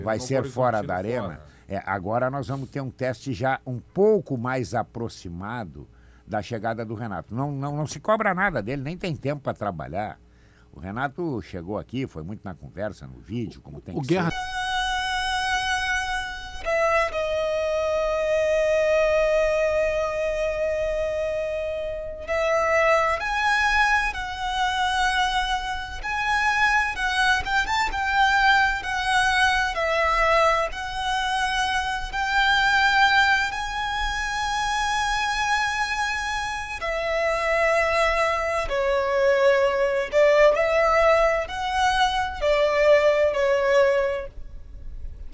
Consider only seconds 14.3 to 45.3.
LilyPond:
\new Staff \with { instrumentName = "violin" } { \time 4/4 \tempo 4 = 64 fis''2~ fis''8 e''8 dis''4~ | dis''1~ | dis''8 e''4 gis''4 fis''4.~ | fis''8 gis''4 fis''8 g''16 a''16 g''4 fis''8~ |
fis''8 e''4 fis''4. g''4~ | g''8 gis''2.~ gis''8 | e''2 cis''4. d''8 | e''4 fis''4 d''4 cis''4 | }